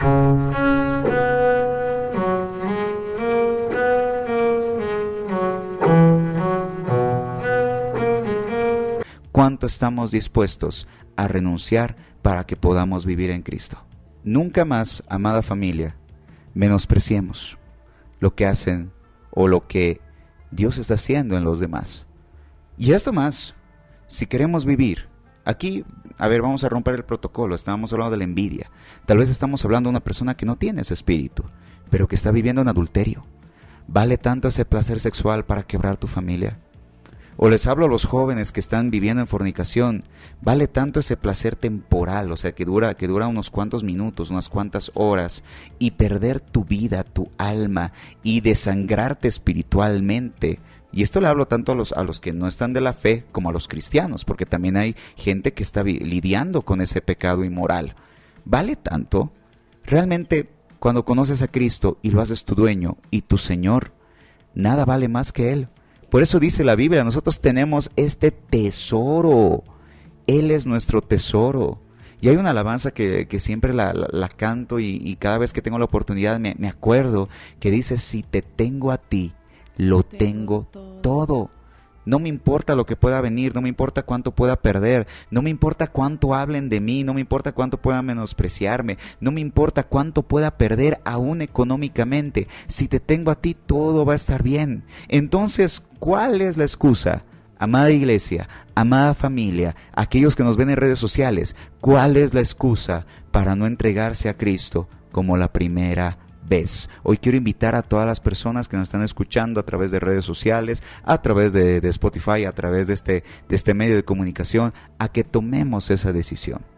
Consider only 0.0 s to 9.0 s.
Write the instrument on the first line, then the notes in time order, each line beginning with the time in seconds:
double bass
0.01 C#3
0.52 C#4
1.08 B3
2.14 F#3
2.66 G#3
3.18 A#3
3.73 B3
4.26 A#3
4.78 G#3
5.29 F#3
5.85 E3
6.38 F#3
6.88 B2
7.41 B3
7.97 A#3
8.25 G#3
8.48 A#3